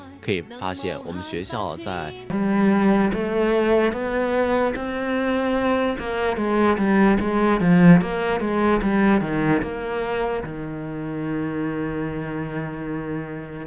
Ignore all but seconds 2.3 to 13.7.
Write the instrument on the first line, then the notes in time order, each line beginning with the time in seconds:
cello
2.30 G3
3.13 A3
3.92 B3
4.75 C4
5.99 A#3
6.36 G#3
6.77 G3
7.19 G#3
7.60 F3
8.01 A#3
8.40 G#3
8.82 G3
9.21 D#3
9.62 A#3
10.43 D#3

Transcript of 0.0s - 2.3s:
可以发现，我们学校在